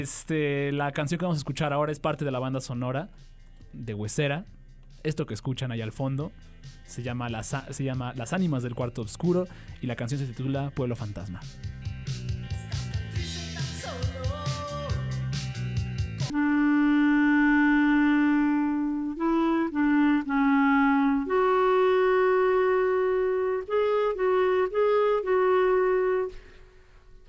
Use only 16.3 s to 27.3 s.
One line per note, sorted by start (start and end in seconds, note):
16.30 19.16 D4
19.16 19.69 E4
19.70 20.23 D4
20.25 21.26 C#4
21.26 23.63 F#4
23.67 24.15 G#4
24.15 24.67 F#4
24.70 25.23 G#4
25.23 26.28 F#4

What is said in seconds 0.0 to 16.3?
Este, la canción que vamos a escuchar ahora es parte de la banda sonora de Huesera. Esto que escuchan ahí al fondo se llama, Las, se llama Las Ánimas del Cuarto Oscuro y la canción se titula Pueblo Fantasma.